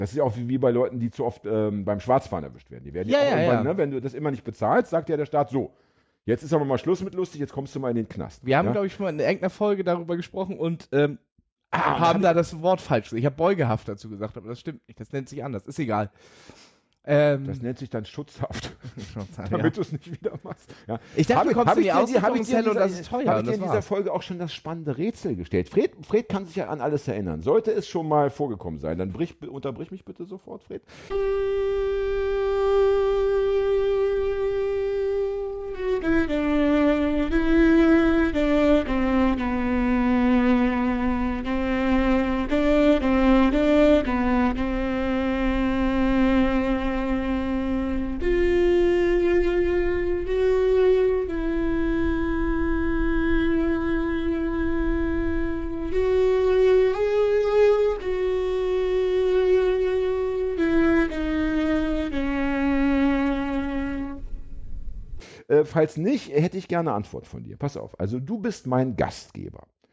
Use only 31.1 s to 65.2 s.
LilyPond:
\new Staff \with { instrumentName = "viola" } { \time 4/4 \tempo 4 = 58 g'1~ | g'8 fis'16 e'16 d'4 e'4 d'8 c'8 | b2 c'4 d'8 c'8 | d'8 b8 c'2.~ |
c'8 f'2 fis'4 e'8~ | e'1 | fis'4 gis'4 fis'2~ | fis'8 e'8 dis'4 cis'2 | }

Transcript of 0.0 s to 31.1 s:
Das ist ja auch wie, wie bei Leuten, die zu oft ähm, beim Schwarzfahren erwischt werden. Die werden Ja, auch ja, irgendwann, ja. Ne, wenn du das immer nicht bezahlst, sagt ja der Staat so. Jetzt ist aber mal Schluss mit lustig, jetzt kommst du mal in den Knast. Wir haben, ja? glaube ich, schon mal in irgendeiner Folge darüber gesprochen und ähm, Ah, haben da das Wort falsch. Ich habe Beugehaft dazu gesagt, aber das stimmt nicht. Das nennt sich anders. Ist egal. Ähm, das nennt sich dann Schutzhaft, ja. damit du es nicht wieder machst. Ja. Ich dachte, Hab hab dir- hab ich dir Ausbildungszelle und dieser- das ist teuer. Habe und ich dir in dieser war's. Folge auch schon das spannende Rätsel gestellt. Fred, Fred kann sich ja an alles erinnern. Sollte es schon mal vorgekommen sein, dann brich, unterbrich mich bitte sofort, Fred.